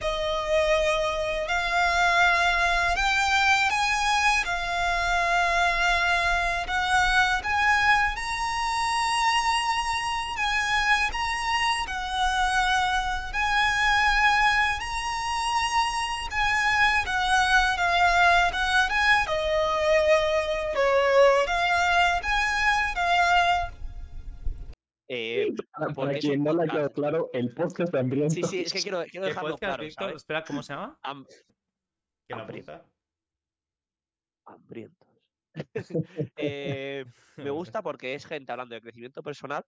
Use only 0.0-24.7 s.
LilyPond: \new Staff \with { instrumentName = "violin" } { \time 4/4 \tempo 4 = 81 dis''2 f''2 | g''4 gis''4 f''2~ | f''4 fis''4 gis''4 ais''4~ | ais''2 gis''4 ais''4 |
fis''2 gis''2 | ais''2 gis''4 fis''4 | f''4 fis''8 gis''8 dis''2 | cis''4 f''4 gis''4 f''4 | }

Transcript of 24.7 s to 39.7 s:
Eh, Para, quien no le ha quedado claro, el podcast de hambrientos. sí, sí, es que quiero, quiero ¿Qué dejarlo podcast, claro. Espera, ¿cómo se llama? Ham- Que la Hambriento. apunta. hambrientos. Eh, me gusta porque es gente hablando de crecimiento personal,